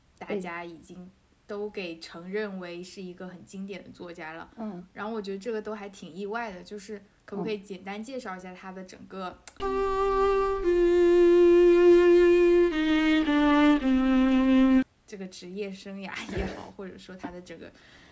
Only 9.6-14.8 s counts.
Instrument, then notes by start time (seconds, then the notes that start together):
viola
9.60 G4
10.63 F4
12.71 D#4
13.26 D4
13.81 C4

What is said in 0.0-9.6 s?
大家已经都给承认为是一个很经典的作家了。嗯。然后我觉得这个都还挺意外的，就是可不可以简单介绍一下他的整个